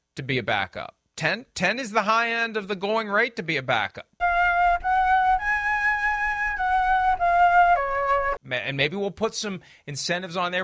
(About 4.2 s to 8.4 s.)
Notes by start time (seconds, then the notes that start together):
4.20 F5
4.82 F#5
5.38 G#5
6.56 F#5
7.18 F5
7.75 C#5